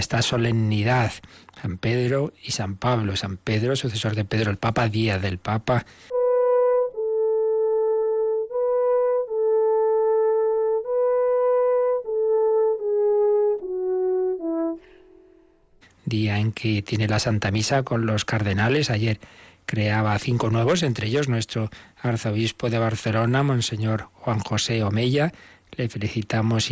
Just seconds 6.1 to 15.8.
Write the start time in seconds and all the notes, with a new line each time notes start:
6.10 B4
6.93 A4
8.50 B4
9.27 A4
10.84 B4
12.04 A4
12.79 G#4
13.61 F#4
14.39 E4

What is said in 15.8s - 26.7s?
día en que tiene la Santa Misa con los cardenales. Ayer creaba cinco nuevos, entre ellos nuestro arzobispo de Barcelona, Monseñor Juan José Omella. Le felicitamos